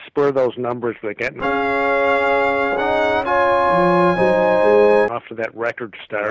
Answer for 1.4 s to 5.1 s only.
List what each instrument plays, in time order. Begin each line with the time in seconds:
1.40 trombone C#4, tuba C#4, horn G#4, trumpet F5
2.77 trombone D#4, trumpet F#5
3.25 trombone F4, horn C#5, trumpet G#5
3.69 tuba F3
4.16 tuba F#3, trombone D#4, horn C5
4.61 tuba G#3